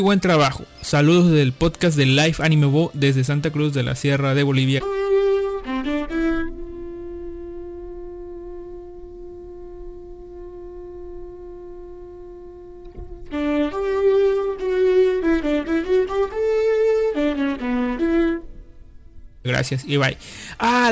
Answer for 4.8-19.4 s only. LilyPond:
\new Staff \with { instrumentName = "viola" } { \time 4/4 \tempo 4 = 141 g'2 c'8 d'8 e'4 | f'1~ | f'1~ | f'1~ |
f'1 | d'4 g'2 fis'4~ | fis'8 e'8 d'8 e'8 fis'8 g'8 a'4~ | a'4 d'8 cis'8 b4 e'4 | }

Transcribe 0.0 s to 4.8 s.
buen trabajo. Saludos del podcast de Live Anime Bo desde Santa Cruz de la Sierra de Bolivia.